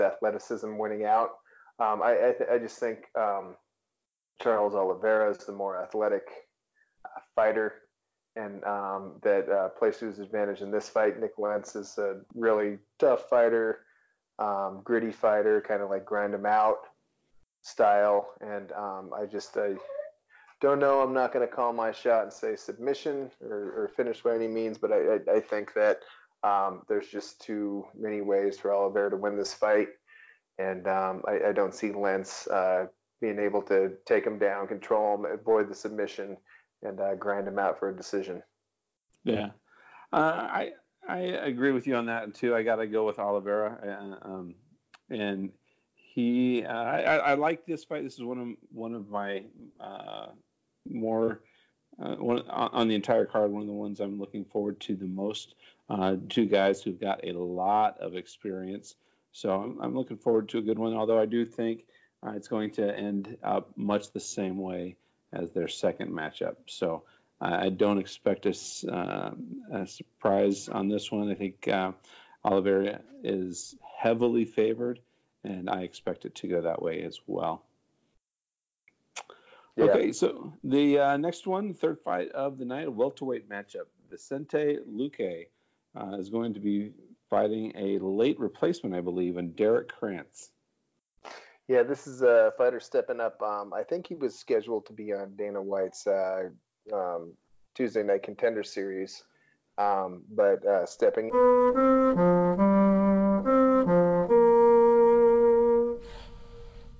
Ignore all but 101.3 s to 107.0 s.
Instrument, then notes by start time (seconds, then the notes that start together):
bassoon
101.30 B3
101.73 C4
102.14 F3
102.56 G3
103.43 C4
103.85 F3
104.27 A#3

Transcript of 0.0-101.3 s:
athleticism winning out. Um, I, I, th- I, just think um, Charles Oliveira is the more athletic uh, fighter and um, that uh, plays to his advantage in this fight. Nik Lentz is a really tough fighter, um, gritty fighter, kind of like grind him out style. And um, I just I don't know. I'm not going to call my shot and say submission or, or finish by any means, but I, I, I think that um, there's just too many ways for Oliveira to win this fight. And um, I, I, don't see Lentz uh, being able to take him down, control him, avoid the submission, and uh, grind him out for a decision. Yeah, uh, I I agree with you on that too. I got to go with Oliveira, uh, um, and he uh, I, I, like this fight. This is one of one of my uh, more uh, one, on the entire card. One of the ones I'm looking forward to the most. two guys who've got a lot of experience, so I'm, I'm looking forward to a good one. Although I do think it's going to end up much the same way as their second matchup. So I don't expect a, uh, a surprise on this one. I think uh, Oliveira is heavily favored, and I expect it to go that way as well. Yeah. Okay, so the uh, next one, third fight of the night, a welterweight matchup. Vicente Luque uh, is going to be fighting a late replacement, I believe, in Derrick Krantz. Yeah, this is a fighter stepping up. Um, I think he was scheduled to be on Dana White's uh, um, Tuesday Night Contender Series, um, but uh, stepping